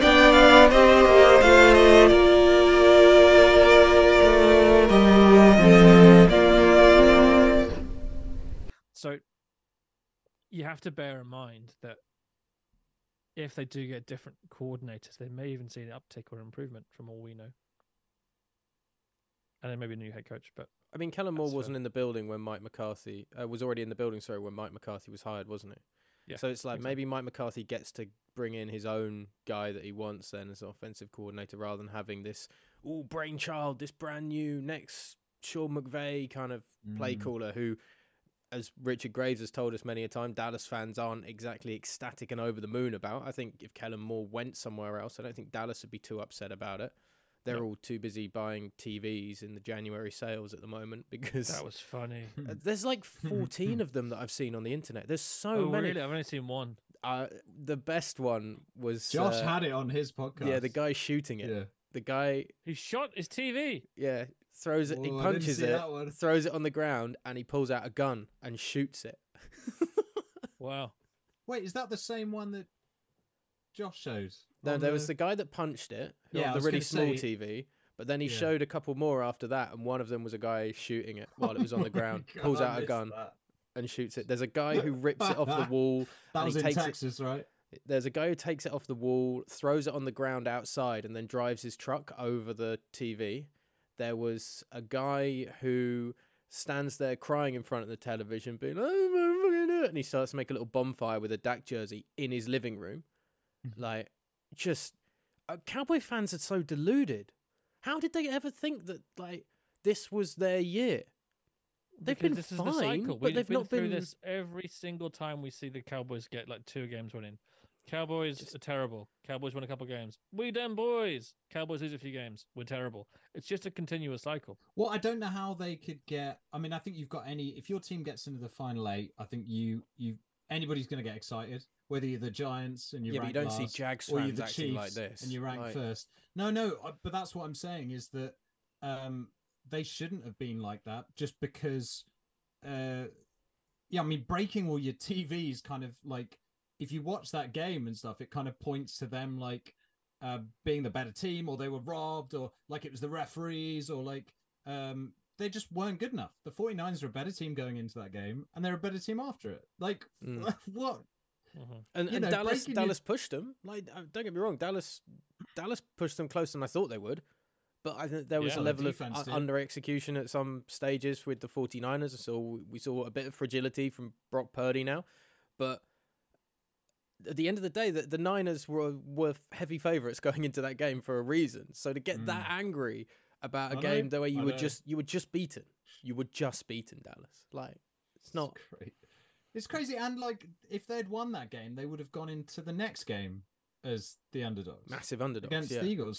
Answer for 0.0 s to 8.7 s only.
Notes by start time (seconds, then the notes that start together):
0.00 B3 D4 D5 G5
0.32 F5
0.69 C4 G4 C5 D#5
1.05 A#3
1.41 A3 F4 F5
1.73 D#5
2.07 A#3 A#4 D5
4.22 A3
4.88 G3 G4 D#5
5.57 F3 C4 A4
6.29 A#3 F4 D5
6.96 C4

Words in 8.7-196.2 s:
So you have to bear in mind that if they do get different coordinators, they may even see an uptick or improvement from all we know. And then maybe a new head coach, but I mean, Kellen Moore wasn't fair. in the building when Mike McCarthy uh, was already in the building. Sorry, when Mike McCarthy was hired, wasn't it? Yeah, So it's like exactly. maybe Mike McCarthy gets to bring in his own guy that he wants then as an offensive coordinator, rather than having this all brainchild, this brand new next Sean McVay kind of play Mm. caller who. As Richard Graves has told us many a time, Dallas fans aren't exactly ecstatic and over the moon about. I think if Kellen Moore went somewhere else, I don't think Dallas would be too upset about it. They're No. all too busy buying TVs in the January sales at the moment because that was funny. uh, There's like 14 of them that I've seen on the internet. There's so oh, many. really? I've only seen one. Uh, the best one was Josh uh, had it on his podcast. yeah, the guy shooting it. Yeah. The guy, He shot his TV. yeah, throws it. he I didn't punches it, throws it on the ground, and he pulls out a gun and shoots it. Wow. Wait, is that the same one that Josh showed? No, on there was the guy that punched it Yeah, on the really small say- TV. But then he Yeah. showed a couple more after that, and one of them was a guy shooting it while it was on the Oh ground. God, pulls out a gun That, and shoots it. There's a guy who rips it off the wall. That and was he in takes it- Texas, right? There's a guy who takes it off the wall, throws it on the ground outside, and then drives his truck over the TV. There was a guy who stands there crying in front of the television, being, oh, my fucking God," and he starts to make a little bonfire with a Dak jersey in his living room. like, just uh, Cowboy fans are so deluded. How did they ever think that like this was their year? They've Because been this fine, is the cycle. but We've they've been not through been. this every single time we see the Cowboys get like two games winning. Cowboys are terrible. Cowboys win a couple games. We damn boys. Cowboys lose a few games. We're terrible. It's just a continuous cycle. Well, I don't know how they could get. I mean, I think you've got any. If your team gets into the final eight, I think you you anybody's going to get excited. Whether you're the Giants and you Yeah, but you don't see Jags or you're fans the Chiefs like this. and you rank Like- first. No, no, uh, but that's what I'm saying is that um they shouldn't have been like that just because. uh Yeah, I mean, breaking all your TVs kind of like if you watch that game and stuff, it kind of points to them like uh, being the better team or they were robbed or like it was the referees or like um they just weren't good enough. The 49ers are a better team going into that game and they're a better team after it. Like Mm. what? Mhm. And, you and know, Dallas breaking Dallas pushed them. Like uh, don't get me wrong, Dallas Dallas pushed them closer than I thought they would. But I think there was Yeah, a level of uh, under execution at some stages with the 49ers. So we saw a bit of fragility from Brock Purdy now. But at the end of the day, the, the Niners were were heavy favorites going into that game for a reason. So to get that angry about a Mm. Game know, the way you I were know. just you were just beaten. You were just beaten, Dallas. Like it's not It's great. It's crazy. And like if they'd won that game, they would have gone into the next game as the underdogs. massive underdogs. against yeah. the Eagles.